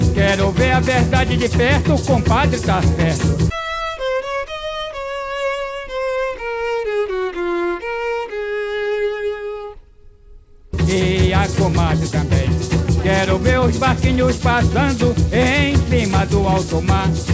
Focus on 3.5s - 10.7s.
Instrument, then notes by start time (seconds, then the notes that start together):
violin
3.50 E5
3.98 C5
4.22 C#5
4.47 D#5
4.92 C#5
5.88 C5
6.38 A#4
6.84 G#4
7.09 F#4
7.34 F4
7.80 A#4
8.29 G#4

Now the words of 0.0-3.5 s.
Quero ver a verdade de perto, o compadre tá certo.